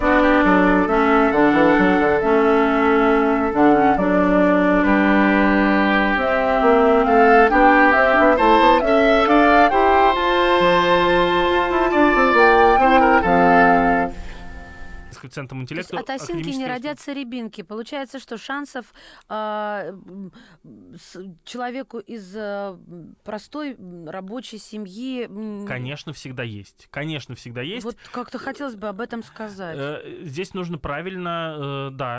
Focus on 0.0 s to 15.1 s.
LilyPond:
<<
  \new Staff \with { instrumentName = "flute" } { \time 4/4 \tempo 4 = 136 d''2 e''4 fis''4~ | fis''4 e''2. | fis''4 d''2 b'4~ | b'2 e''2 |
f''4 g''4 e''4 a''4 | e''4 f''4 g''4 a''4~ | a''1 | g''2 f''2 | }
  \new Staff \with { instrumentName = "oboe" } { \time 4/4 fis'8 g'8 a'2.~ | a'1~ | a'2. g'4~ | g'1 |
a'4 g'2 c''4 | e''4 d''4 c''2~ | c''2. d''4~ | d''4 c''8 ais'8 a'2 | }
  \new Staff \with { instrumentName = "clarinet" } { \time 4/4 d'2 cis'4 d'4~ | d'4 cis'2. | d'8 cis'8 d'2.~ | d'2 c'2~ |
c'4 d'4 c'8 d'8 e'4 | a'2 g'4 f'4~ | f'1~ | f'4 e'4 c'2 | }
  \new Staff \with { instrumentName = "bassoon" } { \time 4/4 b4 fis4 a4 d8 e8 | fis8 d8 a2. | d4 fis2 g4~ | g2 c'4 ais4 |
a4 b4 c'8 b8 a8 b8 | cis'4 d'4 e'4 f'4 | f2 f'8 e'8 d'8 c'8 | ais4 c'4 f2 | }
>>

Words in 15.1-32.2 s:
с коэффициентом То есть интеллекта. от осинки не родятся ребинки. Получается, что шансов с- человеку из простой рабочей семьи... Конечно, всегда есть. Конечно, всегда есть. Вот как-то хотелось бы об этом сказать. Э, Здесь нужно правильно, э, да,